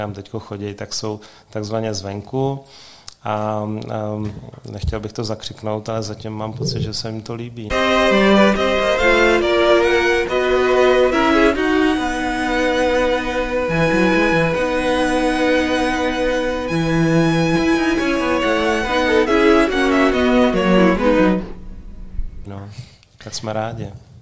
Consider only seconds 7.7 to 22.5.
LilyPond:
<<
  \new Staff \with { instrumentName = "violin" } { \time 4/4 \tempo 4 = 140 dis''4 d''4 dis''4 f''4 | d''4 fis''4 dis''2 | e''4 fis''2.~ | fis''2 gis''2 |
fis''1~ | fis''4 gis''2.~ | gis''4 fis''2 e''4 | fis''8 e''8 dis''4 cis''4 b'4 | }
  \new Staff \with { instrumentName = "violin" } { \time 4/4 c''4. b'8 c''2 | ais'2 b'2 | ais'8 gis'8 fis'4 b'2~ | b'1~ |
b'1~ | b'1 | cis''2 b'8 a'8 gis'4 | fis'2~ fis'8 e'8 dis'4 | }
  \new Staff \with { instrumentName = "viola" } { \time 4/4 g'2. f'4~ | f'2 fis'2 | e'4 dis'2.~ | dis'2 e'2 |
dis'1~ | dis'4 e'2.~ | e'2 dis'4 e'4 | cis'4 b4 ais4 b8 dis'8 | }
  \new Staff \with { instrumentName = "cello" } { \time 4/4 c'4 g4 c'8 ais8 a4 | ais2 b2 | cis'4 dis'4 b2~ | b2 e8 fis8 gis8 e8 |
b1~ | b4 e2 e'8 dis'8 | cis'8 b8 a4 b4 cis'4 | ais4 b4 fis4 gis8 fis8 | }
>>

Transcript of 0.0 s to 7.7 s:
nám teď chodí, tak jsou takzvaně zvenku. A um, nechtěl bych to zakřiknout, ale zatím mám pocit, že se jim to líbí.